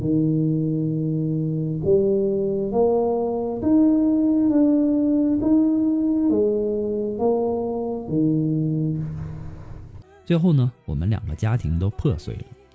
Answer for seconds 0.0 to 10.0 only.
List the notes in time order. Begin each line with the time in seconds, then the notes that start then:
0.00 D#3
1.84 G3
2.72 A#3
3.61 D#4
4.49 D4
5.41 D#4
6.29 G#3
7.18 A#3
8.08 D#3